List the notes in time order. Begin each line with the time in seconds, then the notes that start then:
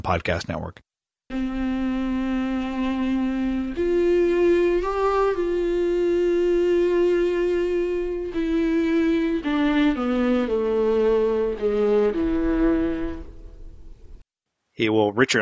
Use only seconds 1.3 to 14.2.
1.30 C4
3.76 F4
4.82 G4
5.34 F4
8.33 E4
9.44 D4
9.95 B3
10.47 A3
11.59 G#3
12.14 E3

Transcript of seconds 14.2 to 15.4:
Hey, well, Richard,